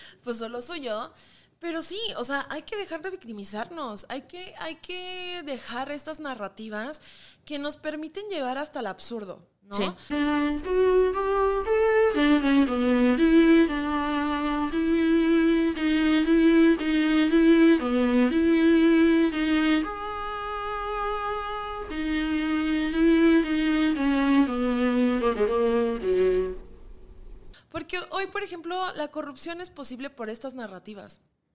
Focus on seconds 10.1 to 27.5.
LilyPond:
\new Staff \with { instrumentName = "viola" } { \time 4/4 \tempo 4 = 117 d'4 fis'4 g'4 a'4 | d'8 cis'8 b4 e'4 d'4~ | d'4 e'2 dis'4 | e'4 dis'4 e'4 b4 |
e'2 dis'4 gis'4~ | gis'2. dis'4~ | dis'4 e'4 dis'4 cis'4 | b4. ais16 gis16 ais4 fis4 | }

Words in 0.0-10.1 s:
puso lo suyo. Pero sí, o sea, hay que dejar de victimizarnos, hay que, hay que dejar estas narrativas que nos permiten llevar hasta el absurdo, ¿no?